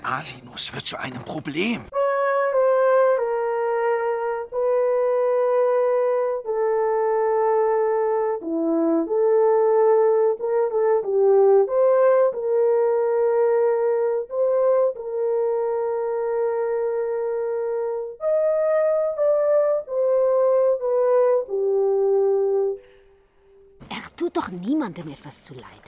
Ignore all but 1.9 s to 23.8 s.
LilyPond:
\new Staff \with { instrumentName = "horn" } { \time 4/4 \tempo 4 = 92 cis''4 c''4 ais'2 | b'2. a'4~ | a'2 e'4 a'4~ | a'4 ais'8 a'8 g'4 c''4 |
ais'2. c''4 | ais'1~ | ais'4 dis''4. d''4 c''8~ | c''4 b'4 g'2 | }